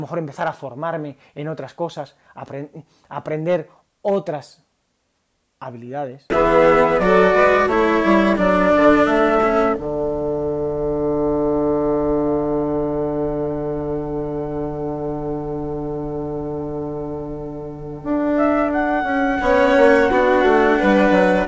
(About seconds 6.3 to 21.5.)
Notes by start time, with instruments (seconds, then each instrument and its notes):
6.30 bassoon E3, cello B3, violin G#4, flute E5
6.99 bassoon F#3, cello F#4, violin A4, flute D5
7.34 bassoon G#3, violin B4
7.66 bassoon A3, cello E4, violin A4, flute C#5
8.04 bassoon G3
8.35 bassoon F#3, cello D4, flute D5
8.76 bassoon D3
9.06 bassoon A3, flute E5
9.42 cello C#4
9.74 bassoon D3, cello D4, flute F#5
18.03 bassoon D4
18.36 flute E5
18.72 flute F#5
19.03 bassoon C#4
19.41 bassoon B3, cello C#4, violin C#5
19.76 bassoon A#3
20.10 bassoon B3, cello D4, violin F#4
20.43 bassoon A3
20.78 bassoon G3, violin B4
21.10 bassoon F#3